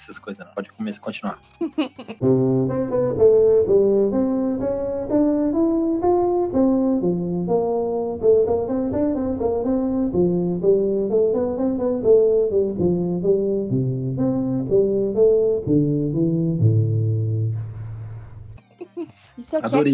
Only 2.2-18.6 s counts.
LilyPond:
\new Staff \with { instrumentName = "tuba" } { \time 4/4 \tempo 4 = 125 c4 c'8 b8 a4 g4 | c'4 cis'4 d'4 e'4 | f'4 c'4 f4 ais4~ | ais8 a8 ais8 c'8 d'8 c'8 ais8 c'8~ |
c'8 f4 g4 a8 b8 c'8 | b8 a4 g8 f4 g4 | c4 c'4 g4 a4 | d4 e4 a,2 | }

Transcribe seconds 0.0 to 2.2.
essas coisas, não. Pode começar, continuar.